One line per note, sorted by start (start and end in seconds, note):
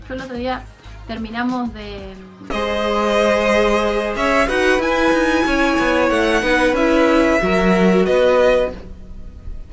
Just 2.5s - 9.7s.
2.50 4.15 G#3
2.50 4.48 G#4
2.50 4.16 C5
2.50 4.13 D#5
4.15 4.48 C#4
4.15 4.47 C#5
4.15 4.48 E5
4.47 4.79 D#4
4.47 4.80 F#4
4.47 5.45 B4
4.47 4.81 F#5
4.79 5.11 E4
4.79 6.42 E4
4.79 6.09 G#5
5.12 5.44 D#4
5.45 5.78 C#4
5.45 6.43 C#5
5.78 6.10 B3
6.09 6.42 A3
6.09 6.74 F#5
6.42 6.72 B3
6.42 6.75 D#4
6.42 7.40 B4
6.72 7.37 C#4
6.72 7.40 E4
6.72 8.05 E5
7.40 8.07 F#3
7.40 8.70 F#4
7.40 8.06 A#4
8.05 8.72 B3
8.05 8.71 B4
8.05 8.70 D#5